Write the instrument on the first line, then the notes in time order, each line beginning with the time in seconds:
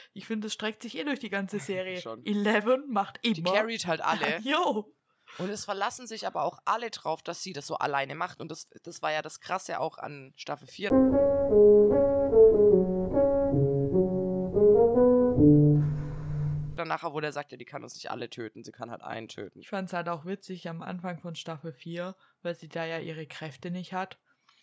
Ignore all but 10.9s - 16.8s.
tuba
10.90 C4
11.11 C#4
11.49 G#3
11.90 C#4
12.32 A3
12.52 G#3
12.70 F#3
13.13 C#4
13.52 C#3
13.92 F#3
14.54 G#3
14.74 A#3
14.94 B3
15.36 D3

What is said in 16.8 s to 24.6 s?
Dann nachher, wo der sagt, ja, die kann uns nicht alle töten. Sie kann halt einen töten. Ich fand es halt auch witzig am Anfang von Staffel 4, weil sie da ja ihre Kräfte nicht hat.